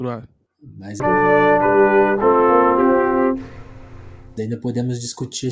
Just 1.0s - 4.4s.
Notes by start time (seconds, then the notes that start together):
1.00 F#3 D4 A4 D5
1.60 G3 G4 B4
2.20 A3 C4 F4 A4
2.49 A#3
2.77 C4 G4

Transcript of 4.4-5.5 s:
ainda podemos discutir